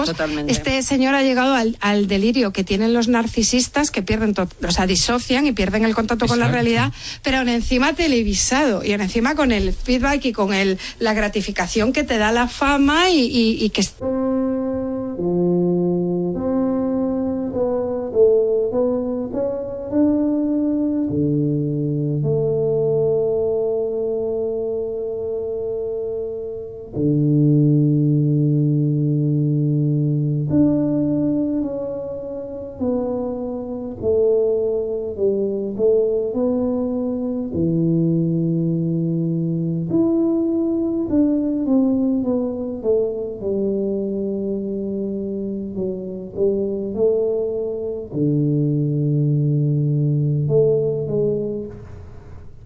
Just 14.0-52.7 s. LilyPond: \new Staff \with { instrumentName = "tuba" } { \time 4/4 \tempo 4 = 51 c'4 f4 c'4 b8 a8 | b8 cis'8 d'4 d4 a4~ | a2. d4~ | d2 d'4 cis'4 |
b4 a4 g8 a8 b4 | e2 e'4 d'8 c'8 | b8 a8 g2 fis8 g8 | a4 d2 a8 gis8 | }